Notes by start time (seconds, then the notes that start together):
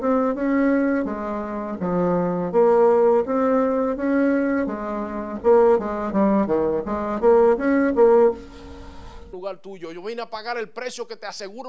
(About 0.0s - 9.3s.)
0.00 C4
0.35 C#4
1.04 G#3
1.79 F3
2.52 A#3
3.25 C4
3.96 C#4
4.66 G#3
5.43 A#3
5.78 G#3
6.12 G3
6.46 D#3
6.85 G#3
7.20 A#3
7.57 C#4
7.95 A#3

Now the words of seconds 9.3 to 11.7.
lugar tuyo, yo vine a pagar el precio que te asegura